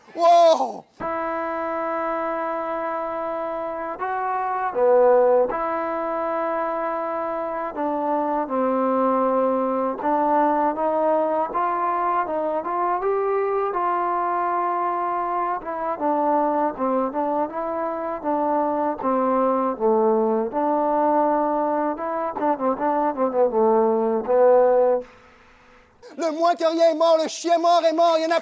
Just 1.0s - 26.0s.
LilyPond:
\new Staff \with { instrumentName = "trombone" } { \time 4/4 \tempo 4 = 80 e'1 | fis'4 b4 e'2~ | e'4 d'4 c'2 | d'4 dis'4 f'4 dis'8 f'8 |
g'4 f'2~ f'8 e'8 | d'4 c'8 d'8 e'4 d'4 | c'4 a4 d'2 | e'8 d'16 c'16 d'8 c'16 b16 a4 b4 | }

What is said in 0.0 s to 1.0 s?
Wow!